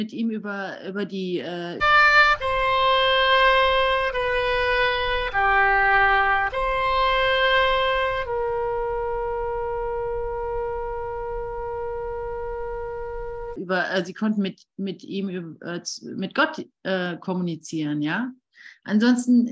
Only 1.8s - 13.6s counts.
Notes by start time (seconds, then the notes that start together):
1.80 D5
2.40 C5
4.13 B4
5.32 G4
6.52 C5
8.25 A#4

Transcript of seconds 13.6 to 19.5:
über, äh, sie konnten mit, mit ihm, äh, mit Gott äh, kommunizieren, ja. Ansonsten,